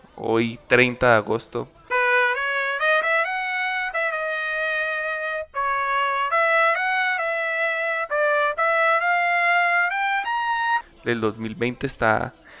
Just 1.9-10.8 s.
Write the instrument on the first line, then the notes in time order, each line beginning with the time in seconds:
trumpet
1.90 B4
2.34 C#5
2.79 D#5
3.02 E5
3.24 F#5
3.93 E5
4.11 D#5
5.54 C#5
6.30 E5
6.75 F#5
7.18 E5
8.09 D5
8.57 E5
9.00 F5
9.90 G5
10.24 A#5